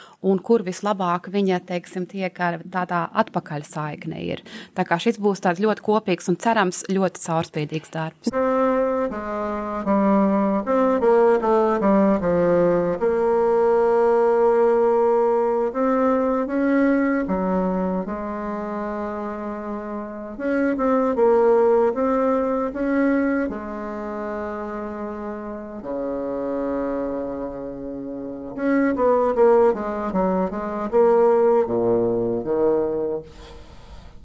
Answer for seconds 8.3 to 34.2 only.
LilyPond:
\new Staff \with { instrumentName = "bassoon" } { \time 4/4 \tempo 4 = 77 c'4 gis4 g4 c'8 ais8 | a8 g8 f4 ais2~ | ais4. c'4 cis'4 fis8~ | fis8 gis2. cis'8 |
c'8 ais4 c'4 cis'4 gis8~ | gis2~ gis8 cis4.~ | cis2 cis'8 b8 ais8 gis8 | fis8 gis8 ais4 ais,4 dis4 | }